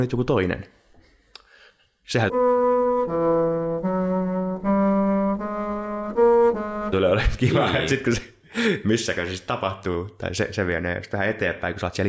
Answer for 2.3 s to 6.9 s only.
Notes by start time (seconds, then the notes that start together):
2.30 B3
3.07 E3
3.82 F#3
4.63 G3
5.38 G#3
6.15 A#3
6.53 G#3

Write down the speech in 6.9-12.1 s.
tulee olemaan kiva, niin. että sitten kun se, missäkään se tapahtuu, tai se, se vie ne vähän eteenpäin, kun sä oot siellä